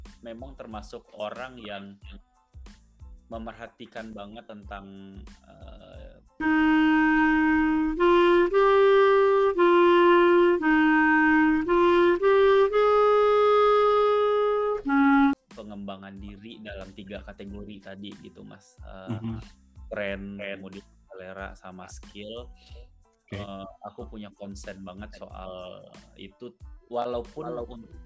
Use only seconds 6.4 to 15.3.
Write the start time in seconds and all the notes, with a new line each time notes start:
6.40 D#4
7.96 F4
8.50 G4
9.55 F4
10.58 D#4
11.65 F4
12.19 G4
12.69 G#4
14.85 C#4